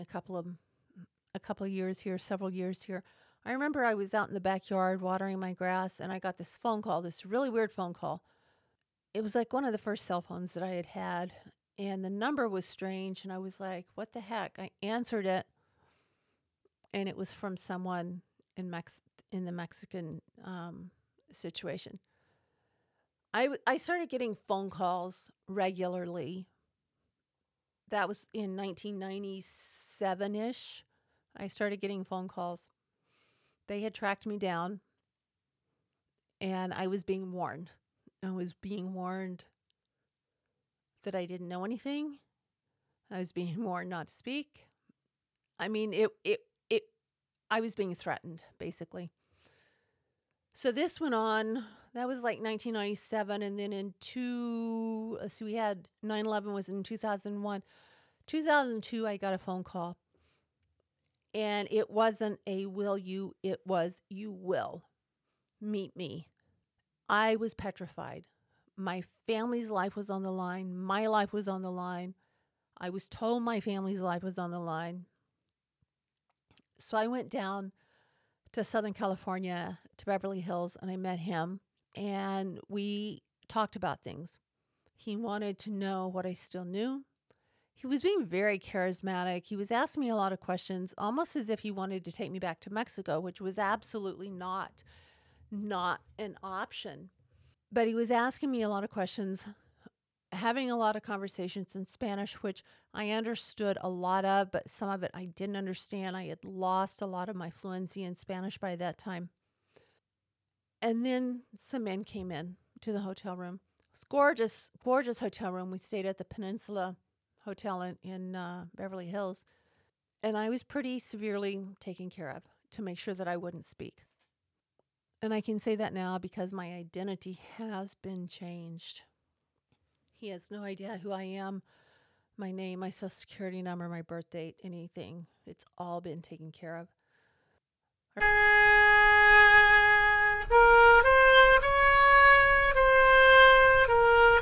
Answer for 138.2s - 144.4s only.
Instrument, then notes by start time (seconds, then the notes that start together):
oboe
138.20 G#4
140.50 A#4
141.03 C5
141.61 C#5
142.74 C5
143.88 A#4